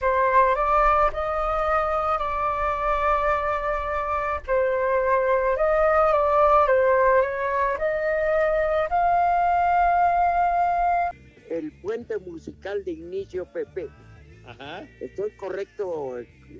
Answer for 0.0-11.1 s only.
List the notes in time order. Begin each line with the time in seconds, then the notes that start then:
0.01 C5
0.55 D5
1.12 D#5
2.18 D5
4.47 C5
5.56 D#5
6.12 D5
6.67 C5
7.21 C#5
7.78 D#5
8.89 F5